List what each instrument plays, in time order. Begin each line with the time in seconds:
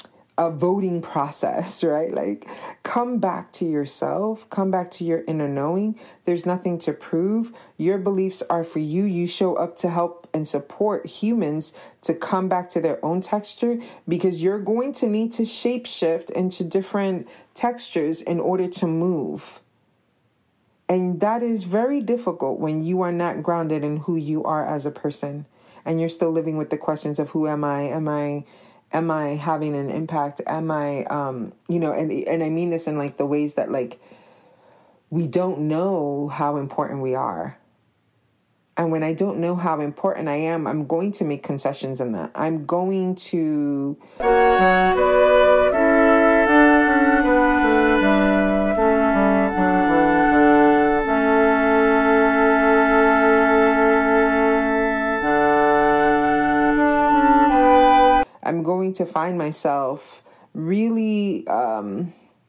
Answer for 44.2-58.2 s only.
44.20 bassoon A#3, clarinet F#4, oboe C#5, flute F#5
44.58 bassoon F#3
44.94 bassoon B3, oboe B4, flute D5
45.71 bassoon C#4, clarinet E4, oboe A4, flute E5
46.46 bassoon D4, clarinet D4, flute F#5
46.86 bassoon C#4
47.23 bassoon B3, oboe B4
47.61 bassoon A3
48.00 bassoon G3, flute E5
48.75 bassoon A3, clarinet C#4, oboe A4
49.13 bassoon G3
49.48 clarinet D4, flute F#5
49.56 bassoon F#3
49.86 bassoon E3
50.29 bassoon D3
51.02 bassoon A3, clarinet C#4, flute E5
55.20 bassoon D3, clarinet D4, flute F#5
56.75 bassoon D4, flute A5
57.11 bassoon C#4
57.48 bassoon B3, oboe B4, flute G5